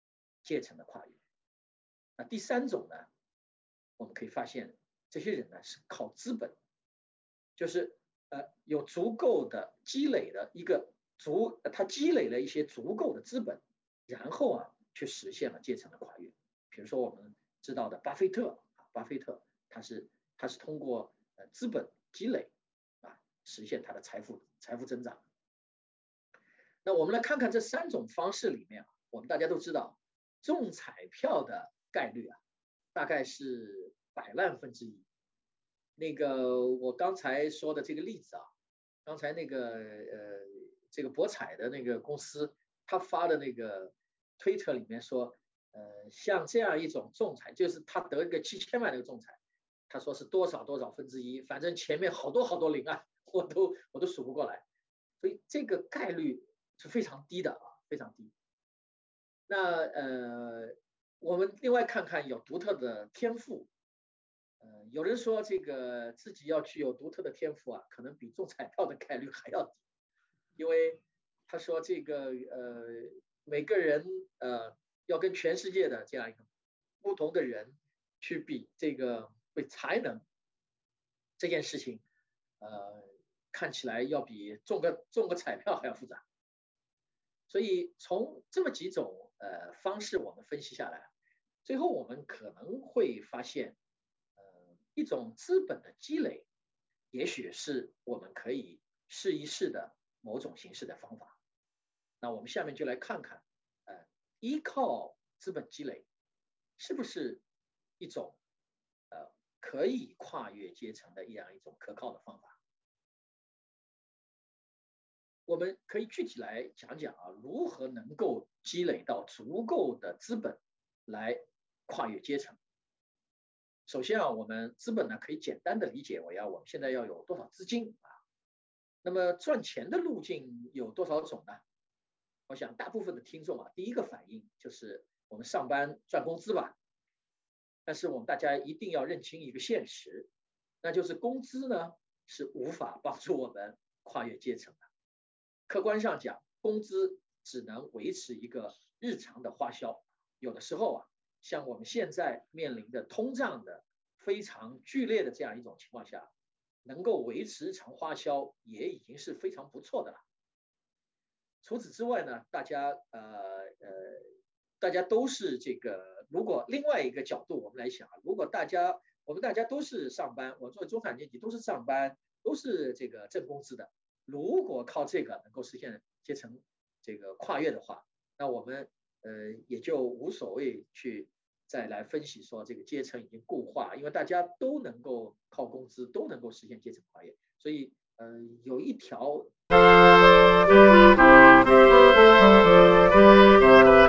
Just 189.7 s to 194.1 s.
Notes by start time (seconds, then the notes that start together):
189.70 F3 A4 C5 F5
190.20 D5
190.67 G3 G4 B4
190.90 F4
191.16 C3 E4 G4 C5
191.63 C4 G4 C5 E5
191.89 B3
192.13 A3 A4
192.39 G3
192.63 F3 D5
193.10 G3 G4 B4
193.59 C3 C5 E5
193.85 B4